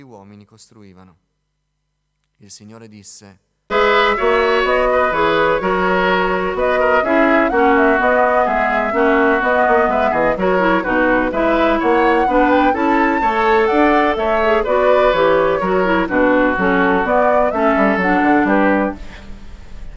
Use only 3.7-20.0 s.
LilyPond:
<<
  \new Staff \with { instrumentName = "flute" } { \time 4/4 \tempo 4 = 126 e''2 dis''4 cis''4~ | cis''2 dis''4 e''4 | fis''8 e''8 dis''4 e''2 | dis''4 e''8 dis''8 cis''4 b'4 |
e''4 fis''4. g''8 a''4~ | a''4 fis''4 e''4 d''4 | cis''2 b'4 a'4 | d''4 e''4 fis''4 b'4 | }
  \new Staff \with { instrumentName = "oboe" } { \time 4/4 b'4 cis''4. b'4. | ais'2 b'8 ais'8 gis'4 | fis'2 gis'4 fis'4~ | fis'4 b'8 gis'8 ais'4 fis'4 |
b'4 cis''4 b'4 a'4 | cis''4 d''4 cis''4 b'4~ | b'4 ais'4 fis'2~ | fis'4 a'2 g'4 | }
  \new Staff \with { instrumentName = "clarinet" } { \time 4/4 gis'4 fis'2 gis'4 | fis'2. e'4 | cis'4 b2 cis'4 | b2 fis'8 e'8 dis'4 |
e'2 d'4 e'4 | a'2~ a'8 gis'8 fis'4 | g'4 fis'8 e'8 d'4 cis'4 | b4 cis'4 d'2 | }
  \new Staff \with { instrumentName = "bassoon" } { \time 4/4 gis4 ais4 b4 e4 | fis2 b4 cis'4 | ais4 b4 gis4 ais4 | b8 ais8 gis8 e8 fis4 b,4 |
gis4 ais4 b4 cis'4 | a4 d'4 a4 b4 | e4 fis4 b,4 fis4 | b4 a8 g8 fis8 d8 g4 | }
>>